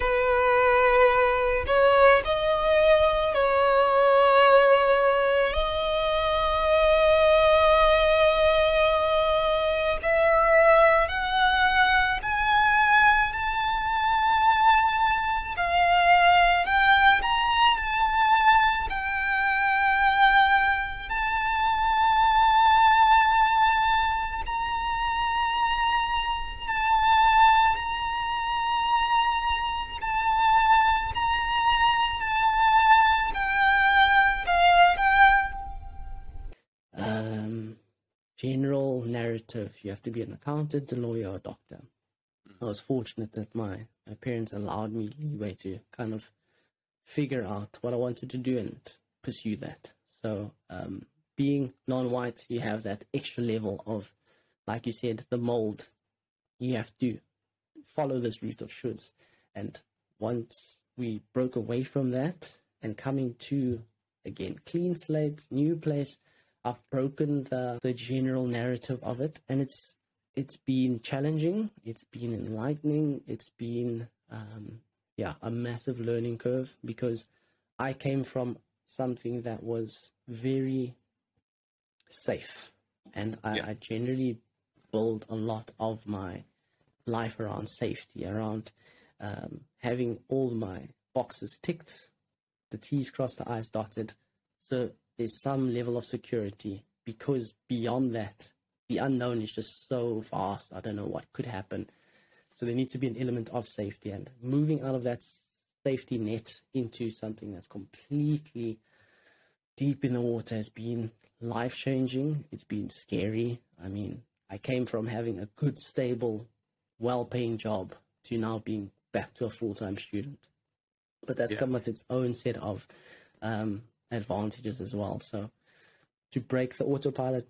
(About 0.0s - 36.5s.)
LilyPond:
\new Staff \with { instrumentName = "violin" } { \time 4/4 \tempo 4 = 54 b'4. cis''8 dis''4 cis''4~ | cis''4 dis''2.~ | dis''4 e''4 fis''4 gis''4 | a''2 f''4 g''8 ais''8 |
a''4 g''2 a''4~ | a''2 ais''2 | a''4 ais''2 a''4 | ais''4 a''4 g''4 f''8 g''8 | }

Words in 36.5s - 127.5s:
um, general narrative. You have to be an accountant, a lawyer, or a doctor. I was fortunate that my, my parents allowed me leeway to kind of figure out what I wanted to do and pursue that. So, um, being non white, you have that extra level of, like you said, the mold. You have to follow this route of shoulds. And once we broke away from that and coming to, again, clean slate, new place, I've broken the, the general narrative of it. And it's it's been challenging, it's been enlightening, it's been um, yeah, a massive learning curve because I came from something that was very safe. And I, Yeah. I generally build a lot of my life around safety, around um, having all my boxes ticked, the T's crossed, the I's dotted. So there's some level of security because beyond that, the unknown is just so vast. I don't know what could happen. So there needs to be an element of safety and moving out of that safety net into something that's completely deep in the water has been life changing. It's been scary. I mean, I came from having a good, stable, well paying job to now being back to a full time student. But that's Yeah. come with its own set of um, advantages as well. So to break the autopilot